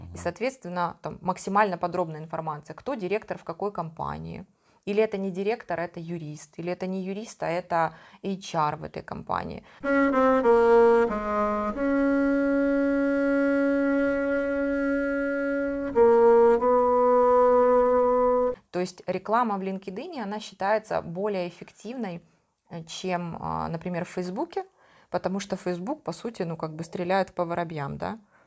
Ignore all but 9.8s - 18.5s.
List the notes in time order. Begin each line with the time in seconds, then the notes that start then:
9.83 C#4
10.12 C4
10.42 A#3
11.08 G#3
11.74 C#4
15.94 A#3
16.58 B3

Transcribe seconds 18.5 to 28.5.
То есть реклама в LinkedIn, она считается более эффективной, э, чем, а, например, в Фейсбуке, потому что Facebook, по сути, ну как бы стреляет по воробьям, да.